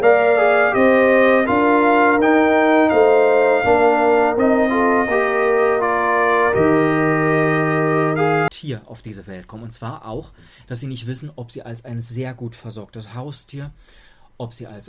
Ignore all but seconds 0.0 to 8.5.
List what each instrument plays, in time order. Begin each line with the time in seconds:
0.00 tuba A#3, trombone A#4, horn D5, trumpet F5
0.37 trombone G#4
0.71 tuba C4, trombone G4, horn C5, trumpet D#5
1.45 tuba D4, trombone F4, horn A#4, trumpet F5
2.17 tuba D#4, trombone D#4, trumpet G5
2.89 tuba A3, horn C5, trumpet F5
3.64 tuba A#3, trombone D4, horn A#4
4.36 tuba C4, trombone D#4, trumpet D#5
4.69 trombone F4, horn A4
5.07 tuba A#3, trombone G4, horn A#4
5.80 trombone F4, trumpet D5
6.52 tuba D#3, trombone G4, trumpet D#5
8.16 trombone G#4, trumpet F5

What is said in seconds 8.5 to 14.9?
Tier auf diese Welt kommen. Und zwar auch, dass sie nicht wissen, ob sie als ein sehr gut versorgtes Haustier, ob sie als